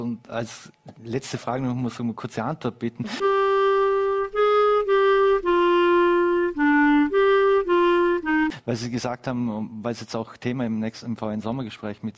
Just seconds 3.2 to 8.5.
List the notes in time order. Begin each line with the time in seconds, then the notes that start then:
3.20 G4
4.32 G#4
4.85 G4
5.42 F4
6.54 D4
7.09 G4
7.64 F4
8.22 D#4